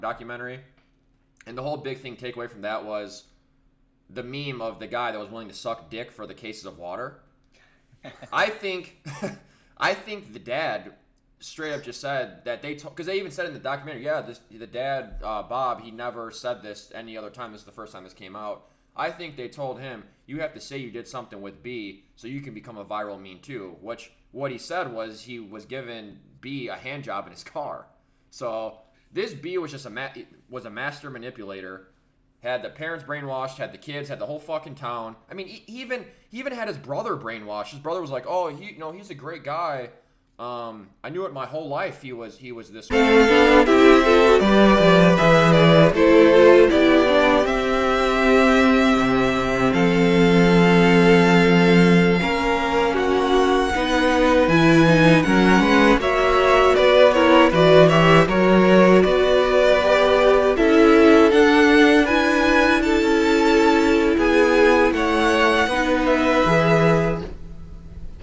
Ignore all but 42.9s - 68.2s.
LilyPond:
<<
  \new Staff \with { instrumentName = "violin" } { \time 4/4 \tempo 4 = 79 f''4 e''4 d''4 e''8 d''8 | c''4 d''4 e''2~ | e''4 f''2.~ | f''4~ f''16 fis''2 gis''8.~ |
gis''16 fis''4 e''4 d''8 cis''8 d''8 e''16~ | e''16 cis''4 d''2 e''8.~ | e''16 fis''4 gis''4 a''4.~ a''16 | gis''4 fis''4. e''4. | }
  \new Staff \with { instrumentName = "violin" } { \time 4/4 a'4 g'8 a'8 b'2 | a'4 g'2.~ | g'4 a'2.~ | a'16 ais'4 fis'4 b'4.~ b'16~ |
b'16 ais'8 b'8 cis''4 b'8 ais'8 b'8 cis''16~ | cis''16 ais'4 b'2 a'8.~ | a'4~ a'16 b'4 a'4.~ a'16 | gis'4 cis''4 b'2 | }
  \new Staff \with { instrumentName = "viola" } { \time 4/4 c'8 d'8 e'8 f'16 fis'16 g'4 gis'4 | e'8 f'8 e'8 d'8 c'2~ | c'1~ | c'16 cis'2 dis'4 e'8 dis'16~ |
dis'16 cis'4 fis'4. e'8 fis'8 g'16~ | g'16 fis'2 g'4 e'8.~ | e'16 d'4 e'2~ e'8.~ | e'2 dis'4 gis'4 | }
  \new Staff \with { instrumentName = "cello" } { \time 4/4 a8 b8 c'4 g8 f8 e4 | a4 b4 c'2 | c4 f2.~ | f16 ais2 b4 e8.~ |
e16 fis8 gis8 ais4 b4 e8.~ | e16 fis4 b2 cis'8.~ | cis'16 d'2~ d'16 cis'4. | b4 a4 b4 e4 | }
>>